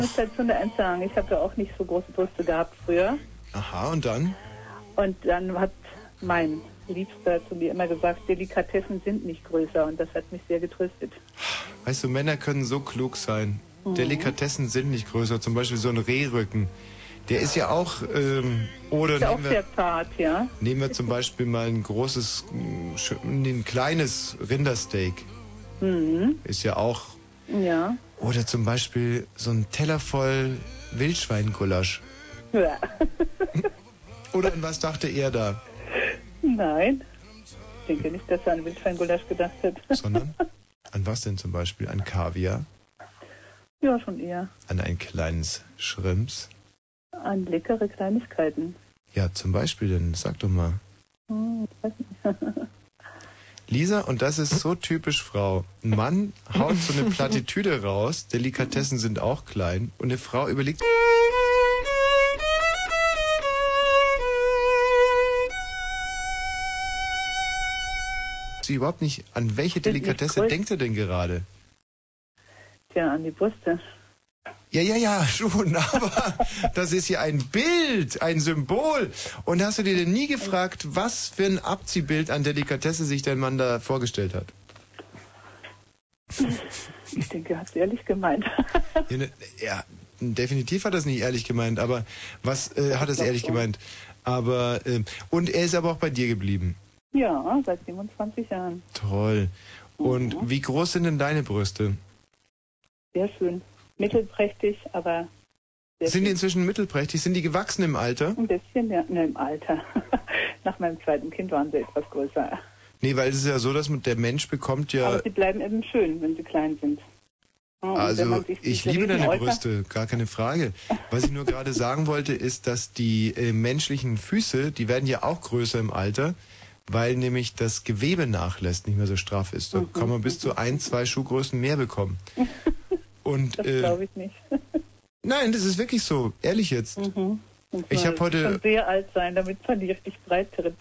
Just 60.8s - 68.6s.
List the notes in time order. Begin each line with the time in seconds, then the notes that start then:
60.81 A#4
61.30 B4
61.84 C#5
62.39 D#5
62.61 E5
62.74 F#5
62.90 E5
63.15 D#5
63.41 C#5
64.18 B4
65.49 F#5